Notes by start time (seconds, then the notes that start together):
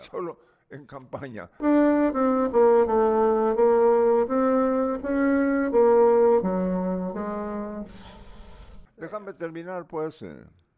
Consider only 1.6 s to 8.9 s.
1.60 D4
2.13 C4
2.52 A#3
2.86 A3
3.55 A#3
4.27 C4
5.02 C#4
5.71 A#3
6.41 F#3
7.13 G#3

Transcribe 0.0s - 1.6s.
solo en campaña.